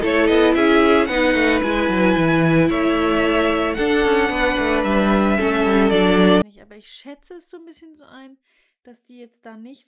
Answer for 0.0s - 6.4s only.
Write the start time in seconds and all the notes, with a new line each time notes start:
0.00 A3 E4 A4 C#5
0.27 B3 D#5
0.54 C#4 G#4 E5
1.06 B3 D#4 B4 F#5
1.34 A3
1.62 G#3 E4 G#5
1.88 F#3
2.16 E3
2.68 A3 C#5 E5
3.73 D4 A4 F#5
4.04 C#4
4.29 B3 B4
4.59 A3
4.83 G3 E5
5.37 A3 C#4 A4
5.64 G3
5.89 F#3 D4 D5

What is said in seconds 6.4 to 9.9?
nicht, aber ich schätze es so ein bisschen so ein, dass die jetzt da nicht